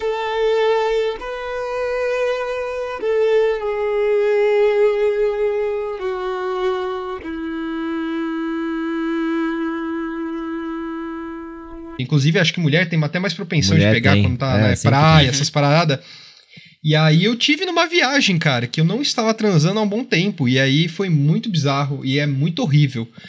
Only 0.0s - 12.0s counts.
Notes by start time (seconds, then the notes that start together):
0.00 A4
1.19 B4
3.01 A4
3.60 G#4
5.99 F#4
7.22 E4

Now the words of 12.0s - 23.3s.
Inclusive, acho que mulher tem até mais propensão Mulher de pegar tem, quando tá é, na sempre praia, tem. essas paradas. E aí eu tive numa viagem, cara, que eu não estava transando há um bom tempo. E aí foi muito bizarro e é muito horrível.